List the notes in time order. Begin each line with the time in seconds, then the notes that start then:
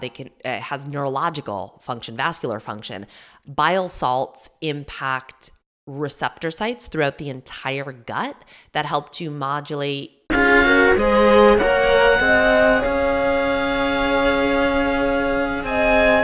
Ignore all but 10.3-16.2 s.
10.30 C#4 F4 G#4 F5
10.64 F#4 A#4
10.95 G#3 G#4 C5 D#5
11.56 A#3 A#4 C#5 F#5
12.19 C4 G#4 D#5
12.79 C#5 F5
12.85 C#4
15.63 C4 D#5 G#5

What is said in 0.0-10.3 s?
they can it has neurological function, vascular function. Bile salts impact receptor sites throughout the entire gut that help to modulate